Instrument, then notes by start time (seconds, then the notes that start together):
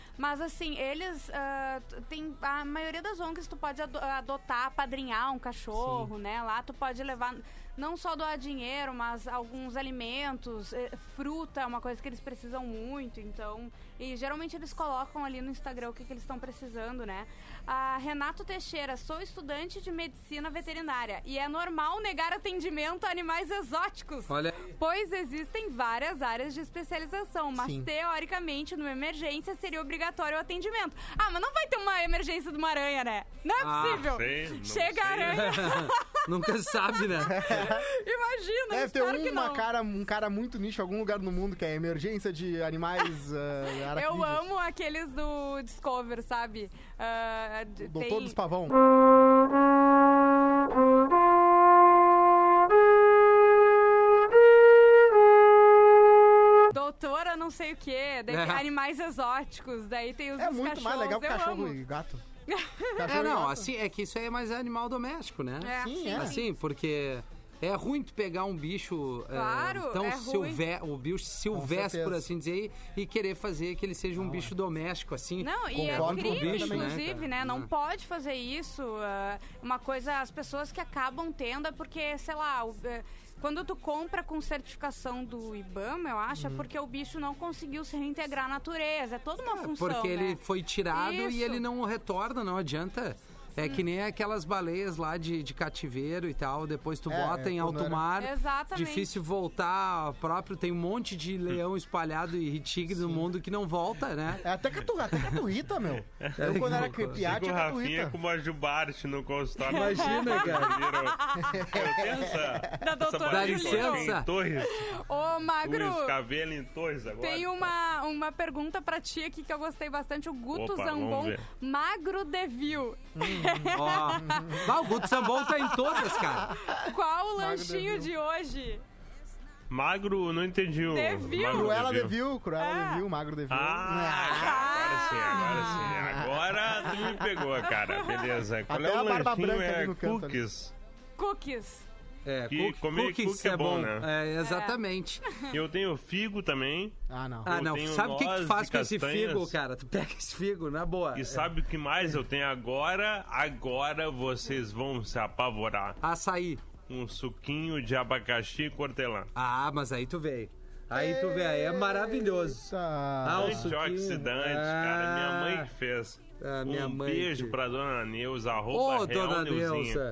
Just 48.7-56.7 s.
trombone
48.70 C4
49.49 C#4
50.74 C4
51.10 F4
52.69 G#4
54.31 A#4
55.11 G#4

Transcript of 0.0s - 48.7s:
Mas assim, eles t- tem a maioria das ONGs tu pode ado- adotar, apadrinhar um cachorro, né? Lá tu pode levar não só doar dinheiro, mas alguns alimentos, eh, fruta, é uma coisa que eles precisam muito, então, e geralmente eles colocam ali no Instagram o que, que eles estão precisando, né? A Renato Teixeira, sou estudante de medicina veterinária e é normal negar atendimento a animais exóticos. Olha aí. Pois existem várias áreas de especialização, mas Sim. teoricamente, numa emergência, seria obrigatório o atendimento. Ah, mas não vai ter uma emergência de uma aranha, né? Não é Ah, possível. sei, não Chega a sei. aranha. Nunca se sabe, né? Imagina, Deve ter que uma não. cara, um cara muito nicho em algum lugar no mundo que é emergência de animais uh, Eu amo aqueles do Discover, sabe? D- Doutor tem dos Pavão.